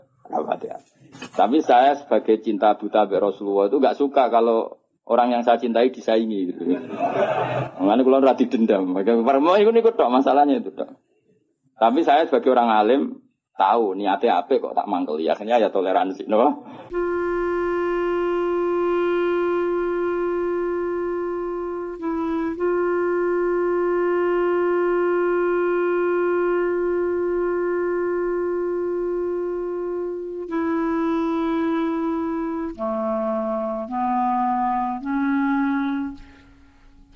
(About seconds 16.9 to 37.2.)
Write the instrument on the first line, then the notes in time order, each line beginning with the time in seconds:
clarinet
16.90 F4
21.98 E4
22.56 F4
30.48 E4
32.75 A3
33.88 B3
35.00 C#4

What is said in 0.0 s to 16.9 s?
apa ya. Tapi saya sebagai cinta buta be Rasulullah itu gak suka kalau orang yang saya cintai disaingi gitu. Mengenai kalau rati dendam. Mau ikut ikut dok masalahnya itu dok. Tapi saya sebagai orang alim tahu niatnya apa kok tak mangkel ya akhirnya ya toleransi no